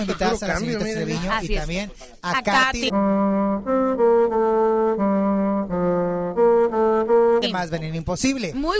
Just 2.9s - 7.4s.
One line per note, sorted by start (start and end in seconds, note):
2.90 3.59 G3
3.65 3.96 C4
3.96 4.29 A#3
4.29 4.97 A3
4.97 5.66 G3
5.69 6.34 F3
6.34 6.69 A#3
6.70 7.04 A3
7.06 7.41 A#3